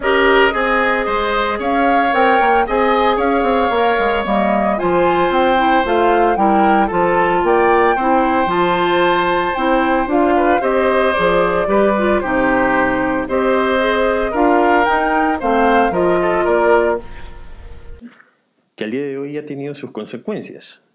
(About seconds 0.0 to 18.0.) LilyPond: <<
  \new Staff \with { instrumentName = "flute" } { \time 4/4 \tempo 4 = 113 dis''2. f''4 | g''4 gis''4 f''2 | dis''4 gis''4 g''4 f''4 | g''4 a''4 g''2 |
a''2 g''4 f''4 | dis''4 d''2 c''4~ | c''4 dis''2 f''4 | g''4 f''4 dis''4 d''4 | }
  \new Staff \with { instrumentName = "oboe" } { \time 4/4 ais'4 gis'4 c''4 cis''4~ | cis''4 dis''4 cis''2~ | cis''4 c''2. | ais'4 a'4 d''4 c''4~ |
c''2.~ c''8 b'8 | c''2 b'4 g'4~ | g'4 c''2 ais'4~ | ais'4 c''4 ais'8 a'8 ais'4 | }
  \new Staff \with { instrumentName = "clarinet" } { \time 4/4 g'4 gis'2. | ais'4 gis'2 ais'4 | ais4 f'4. e'8 f'4 | e'4 f'2 e'4 |
f'2 e'4 f'4 | g'4 gis'4 g'8 f'8 dis'4~ | dis'4 g'4 gis'4 f'4 | dis'4 c'4 f'2 | }
  \new Staff \with { instrumentName = "bassoon" } { \time 4/4 cis'4 c'4 gis4 cis'4 | c'8 ais8 c'4 cis'8 c'8 ais8 gis8 | g4 f4 c'4 a4 | g4 f4 ais4 c'4 |
f2 c'4 d'4 | c'4 f4 g4 c4~ | c4 c'2 d'4 | dis'4 a4 f4 ais4 | }
>>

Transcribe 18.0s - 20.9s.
que al día de hoy ha tenido sus consecuencias.